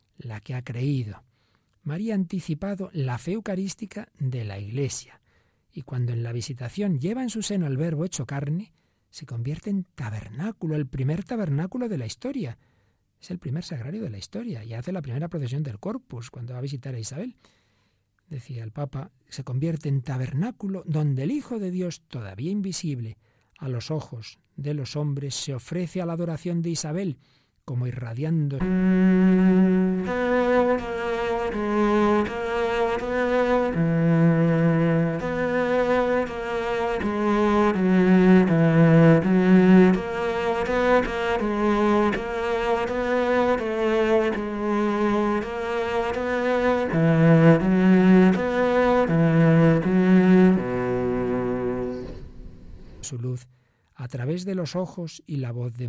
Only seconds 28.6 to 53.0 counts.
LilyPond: \new Staff \with { instrumentName = "cello" } { \time 4/4 \tempo 4 = 82 fis2 b4 ais4 | gis4 ais4 b4 e4~ | e4 b4. ais4 gis8~ | gis8 fis4 e4 fis4 ais8~ |
ais8 b8 ais8 gis4 ais4 b8~ | b8 a4 gis4. ais4 | b4 e4 fis4 b4 | e4 fis4 b,2 | }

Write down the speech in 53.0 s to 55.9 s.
su luz a través de los ojos y la voz de